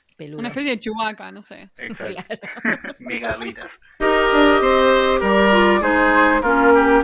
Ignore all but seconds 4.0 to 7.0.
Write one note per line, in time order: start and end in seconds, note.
4.00 4.30 D#4
4.00 5.51 G4
4.00 4.62 A#4
4.00 5.20 D#5
4.32 4.60 D4
4.60 5.21 C4
4.60 5.20 C5
5.20 5.81 G3
5.20 5.80 A#4
5.20 5.82 D5
5.51 5.80 F4
5.80 6.41 G#3
5.80 6.41 D#4
5.80 6.41 G#4
5.80 6.41 C5
6.41 7.02 A#3
6.41 7.03 C#4
6.41 6.72 F4
6.41 7.02 A#4
6.74 7.03 G4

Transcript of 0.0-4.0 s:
Peludo. Una especie de chubaca, no sé. Exacto. Claro. Qué